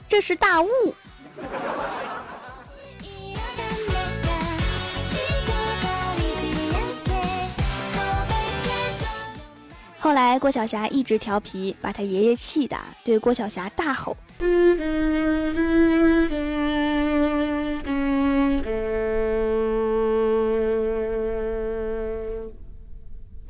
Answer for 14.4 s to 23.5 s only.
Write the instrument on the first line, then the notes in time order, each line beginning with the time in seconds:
viola
14.40 F4
14.78 D#4
15.54 E4
16.30 D4
17.85 C#4
18.64 A3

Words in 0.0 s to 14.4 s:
这是大雾。”后来郭晓霞一直调皮，把他爷爷气的，对郭晓霞大吼。